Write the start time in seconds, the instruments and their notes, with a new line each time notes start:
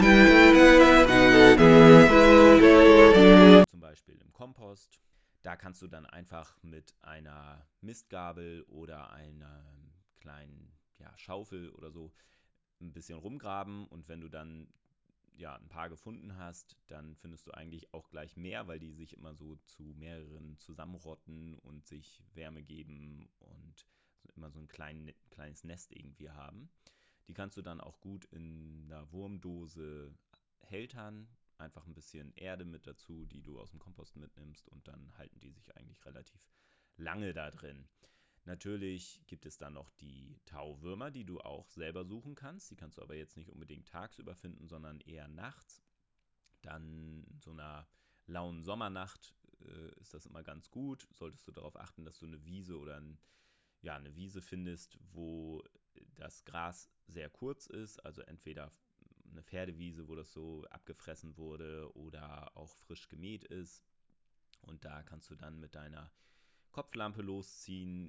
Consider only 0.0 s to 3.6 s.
0.00 cello G3, viola E4, violin B4 G5
0.28 cello A3
0.53 cello B3, violin F#5
0.79 violin E5
1.04 cello B2, viola D#4, violin F#5
1.31 violin A4
1.57 cello E3, viola B3, violin G#4 E5
2.07 cello G#3, viola E4, violin B4
2.59 cello A3, violin A4 C#5
2.86 cello G#3
3.13 cello F#3, viola D4, violin D5
3.39 violin G#4